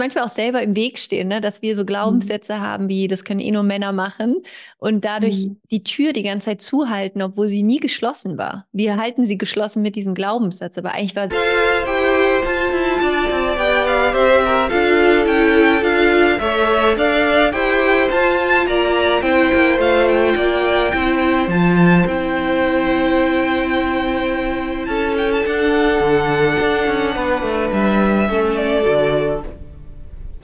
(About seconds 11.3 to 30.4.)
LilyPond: <<
  \new Staff \with { instrumentName = "violin" } { \time 4/4 \tempo 4 = 106 f''4 g''4 a''2 | g''8 f''8 e''4 f''4 g''4 | f''4 e''4 f''4 g''4 | a''4 ais''4 g''4 f''8 g''8~ |
g''2 a''4 g''4~ | g''1 | a''8 g''16 a''16 fis''2.~ | fis''4 e''4. d''4. | }
  \new Staff \with { instrumentName = "violin" } { \time 4/4 c''2. d''4~ | d''4 c''8 ais'8 a'2~ | a'4 cis''4 d''4 c''4~ | c''4 d''4 c''2 |
d''4 c''2.~ | c''1 | a'1 | b'2 a'2 | }
  \new Staff \with { instrumentName = "viola" } { \time 4/4 a'4 g'4 f'2 | g'2 f'4 e'4 | f'4 a'2 g'4 | f'2 e'4 f'4~ |
f'4 e'4 f'4 e'4~ | e'1~ | e'4 d'2.~ | d'2 cis'4 fis'4 | }
  \new Staff \with { instrumentName = "cello" } { \time 4/4 f'4 e'4 f'8 e'8 d'8 c'8 | b4 c'4 d'4 cis'4 | d'4 a4 d'4 e'4 | f'4 ais4 c'8 ais8 a4 |
ais4 c'4 f4 c'4~ | c'1 | cis'4 d'4 d4 d'8 cis'8 | b8 a8 g4 a4 d4 | }
>>